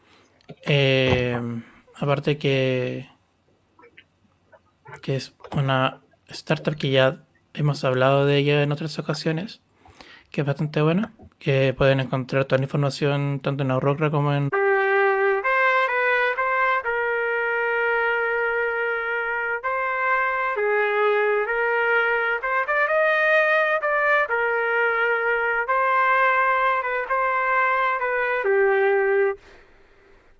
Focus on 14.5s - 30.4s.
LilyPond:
\new Staff \with { instrumentName = "trumpet" } { \time 4/4 \tempo 4 = 129 g'2 c''4 b'4 | c''4 ais'2.~ | ais'2. c''4~ | c''4 gis'2 ais'4~ |
ais'4 c''8 d''8 dis''2 | d''4 ais'2. | c''2~ c''8 b'8 c''4~ | c''4 b'4 g'2 | }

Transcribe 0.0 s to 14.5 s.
Eh, aparte que, que es una startup que ya hemos hablado de ella en otras ocasiones, que es bastante buena, que pueden encontrar toda la información tanto en Aurora como en